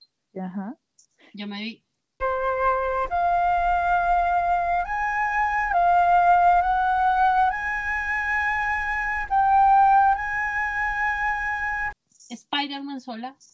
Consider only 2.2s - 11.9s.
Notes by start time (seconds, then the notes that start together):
2.20 C5
3.09 F5
4.85 G#5
5.73 F5
6.61 F#5
7.49 G#5
9.29 G5
10.15 G#5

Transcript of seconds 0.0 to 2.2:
Ajá. Yo me vi